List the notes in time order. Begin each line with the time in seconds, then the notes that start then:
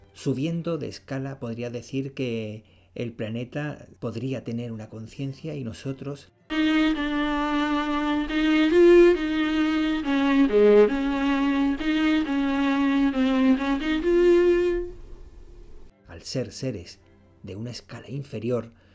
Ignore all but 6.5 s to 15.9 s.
6.50 D#4
6.95 D4
8.29 D#4
8.70 F4
9.15 D#4
10.03 C#4
10.49 G#3
10.88 C#4
11.80 D#4
12.25 C#4
13.12 C4
13.57 C#4
13.80 D#4
14.02 F4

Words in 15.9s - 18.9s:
al ser seres de una escala inferior,